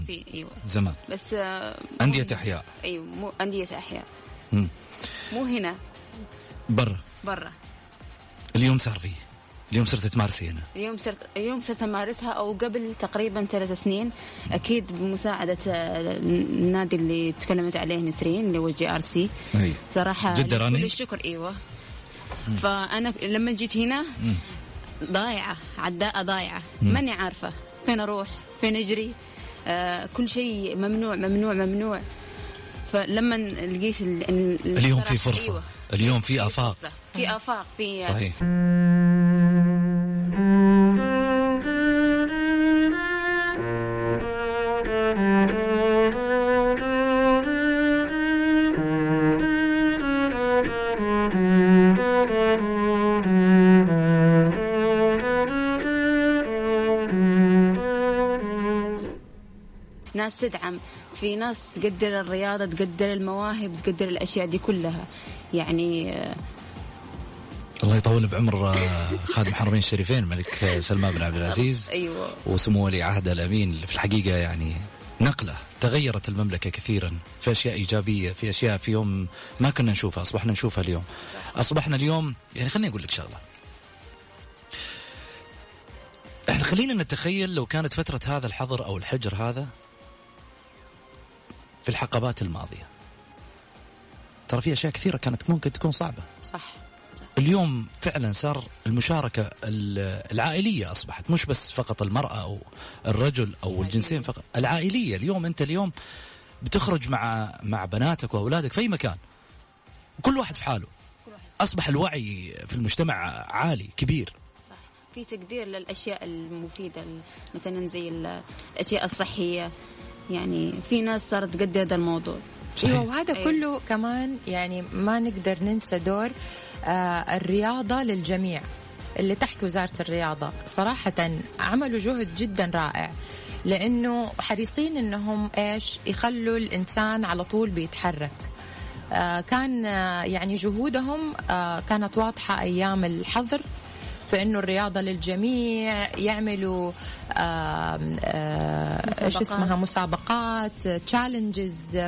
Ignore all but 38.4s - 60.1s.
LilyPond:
\new Staff \with { instrumentName = "cello" } { \time 4/4 \tempo 4 = 93 f2. g4 | c'4 d'4 dis'4 f'4 | ais,4 ais4 a8 g8 a4 | b4 c'4 d'4 dis'4 |
dis4 dis'4 cis'8 b8 ais8 gis8 | fis4 b8 a8 gis4 fis4 | e4 a4 b8 cis'8 d'4 | a4 fis4 b4 gis4 | }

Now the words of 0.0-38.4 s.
في أيوه. زمان. بس آه، أندية أحياء. أيوه مو أندية أحياء. مم. مو هنا. برا. برا. اليوم صار فيه. اليوم صرت تمارسي هنا. اليوم صرت اليوم صرت أمارسها أو قبل تقريبا ثلاث سنين. أكيد بمساعدة آه، النادي اللي تكلمت عليه نسرين اللي هو JRC. صراحة لكل runner؟ الشكر إيوه. فأنا لما جيت هنا ضايعة عداءة ضايعة. ماني عارفة فين أروح فين أجري. آه كل شيء ممنوع ممنوع ممنوع. فلما لقيت ال- ال- اليوم في فرصة. أيوة. اليوم في آفاق. في آفاق في صحيح.